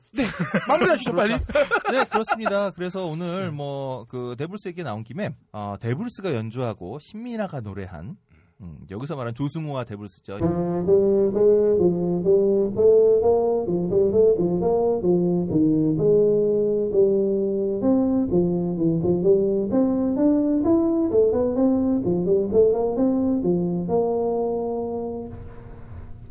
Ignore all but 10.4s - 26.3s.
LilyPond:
\new Staff \with { instrumentName = "tuba" } { \time 4/4 \tempo 4 = 129 f4 g4 gis4 f4 | g4 a4 ais4 f8 g8 | a8 f8 ais4 f4 dis4 | gis2 g2 |
c'4 f4 e8 f8 g4 | c'4 d'4 e'4 a8 b8 | c'4 f8 g8 a8 ais8 c'4 | f4 ais2. | }